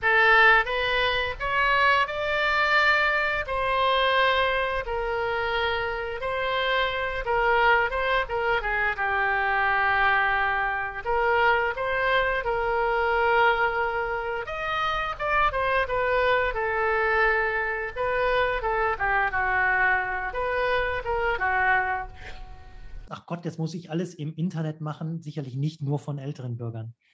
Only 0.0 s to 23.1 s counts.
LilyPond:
\new Staff \with { instrumentName = "oboe" } { \time 4/4 \tempo 4 = 87 a'4 b'4 cis''4 d''4~ | d''4 c''2 ais'4~ | ais'4 c''4. ais'4 c''8 | ais'8 gis'8 g'2. |
ais'4 c''4 ais'2~ | ais'4 dis''4 d''8 c''8 b'4 | a'2 b'4 a'8 g'8 | fis'4. b'4 ais'8 fis'4 | }